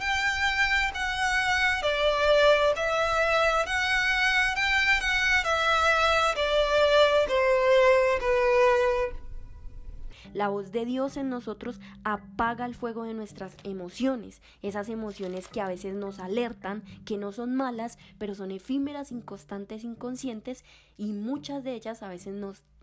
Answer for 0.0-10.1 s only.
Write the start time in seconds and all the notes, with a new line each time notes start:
0.00 G5
0.94 F#5
1.82 D5
2.76 E5
3.66 F#5
4.55 G5
5.00 F#5
5.44 E5
6.35 D5
7.28 C5
8.20 B4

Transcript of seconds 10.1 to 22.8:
La voz de Dios en nosotros apaga el fuego de nuestras emociones, esas emociones que a veces nos alertan, que no son malas, pero son efímeras, inconstantes, inconscientes y muchas de ellas a veces nos